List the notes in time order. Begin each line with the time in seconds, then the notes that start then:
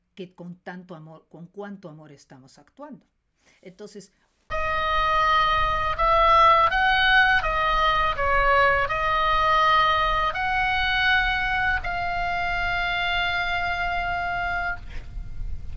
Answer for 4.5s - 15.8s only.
4.50 D#5
5.97 E5
6.70 F#5
7.42 D#5
8.16 C#5
8.88 D#5
10.33 F#5
11.83 F5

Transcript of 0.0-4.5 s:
que con tanto amor, con cuánto amor estamos actuando. Entonces,